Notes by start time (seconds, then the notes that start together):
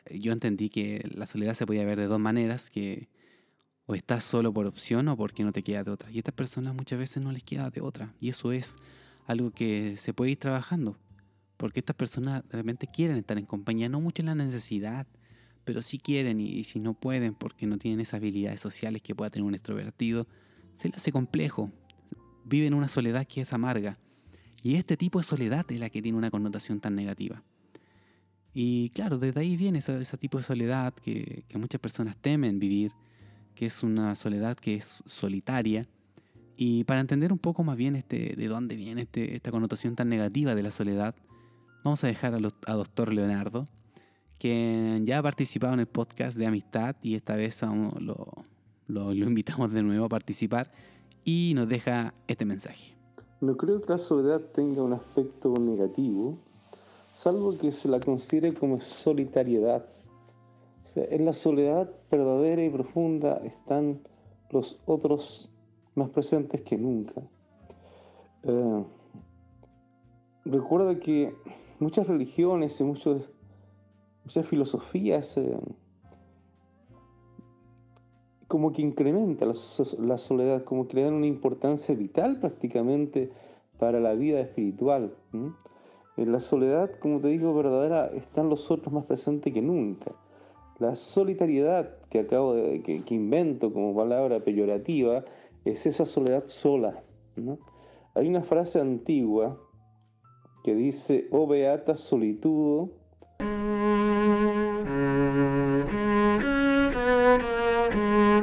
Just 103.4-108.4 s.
103.40 G#3
104.85 C#3
105.90 G#3
106.41 C#4
106.93 B3
107.40 A#3
107.94 G#3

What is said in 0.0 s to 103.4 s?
yo entendí que la soledad se podía ver de dos maneras, que o estás solo por opción o porque no te queda de otra. Y a estas personas muchas veces no les queda de otra. Y eso es algo que se puede ir trabajando. Porque estas personas realmente quieren estar en compañía, no mucho en la necesidad, pero sí quieren y, si no pueden porque no tienen esas habilidades sociales que pueda tener un extrovertido, se les hace complejo. Viven una soledad que es amarga. Y este tipo de soledad es la que tiene una connotación tan negativa. Y claro, desde ahí viene ese, tipo de soledad que, que muchas personas temen vivir que es una soledad que es solitaria. Y para entender un poco más bien este, de dónde viene este, esta connotación tan negativa de la soledad, vamos a dejar a, doctor Leonardo, que ya ha participado en el podcast de amistad y esta vez lo, invitamos de nuevo a participar y nos deja este mensaje. No creo que la soledad tenga un aspecto negativo, salvo que se la considere como solitariedad en la soledad verdadera y profunda están los otros más presentes que nunca. Eh, recuerda que muchas religiones y muchas filosofías eh, como que incrementan la, soledad, como que le dan una importancia vital prácticamente para la vida espiritual. En la soledad, como te digo, verdadera, están los otros más presentes que nunca. La solitariedad que acabo de, que, invento como palabra peyorativa es esa soledad sola. Hay una frase antigua que dice, oh, beata solitudo,